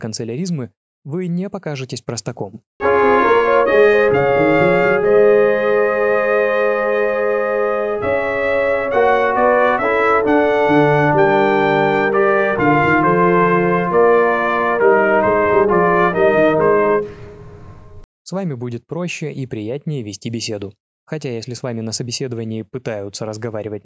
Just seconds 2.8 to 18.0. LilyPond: <<
  \new Staff \with { instrumentName = "trumpet" } { \time 4/4 \tempo 4 = 135 cis''2 dis''4 f''4~ | f''4 dis''2.~ | dis''2.~ dis''8. e''16~ | e''4.~ e''16 fis''4 d''4 e''16~ |
e''8. fis''2 g''4~ g''16~ | g''4 d''4 f''4 c''4~ | c''4 d''2 ais'4 | c''4 d''4 dis''4 c''4 | }
  \new Staff \with { instrumentName = "horn" } { \time 4/4 gis'4 ais'8 cis''4 c''8 cis''4~ | cis''4 c''2.~ | c''2.~ c''8. cis''16~ | cis''2~ cis''8. b'4 a'16~ |
a'2~ a'8. ais'4~ ais'16~ | ais'2. a'4~ | a'4 ais'2. | gis'2 ais'4. gis'8 | }
  \new Staff \with { instrumentName = "trombone" } { \time 4/4 f'2 gis'2~ | gis'1~ | gis'1~ | gis'4.~ gis'16 fis'2 e'16~ |
e'8. d'2.~ d'16~ | d'4 g'4 f'2~ | f'2. dis'4~ | dis'4 f'4 dis'2 | }
  \new Staff \with { instrumentName = "tuba" } { \time 4/4 cis'8 c'8 ais4 gis4 cis8 dis8 | f8 fis8 gis2.~ | gis2.~ gis8. cis'16~ | cis'4.~ cis'16 ais4 b4 cis'16~ |
cis'8. d'4 d4 g4~ g16~ | g2 d8 dis8 f4~ | f4 ais2 g4 | gis8 g8 f4 g8 dis8 gis4 | }
>>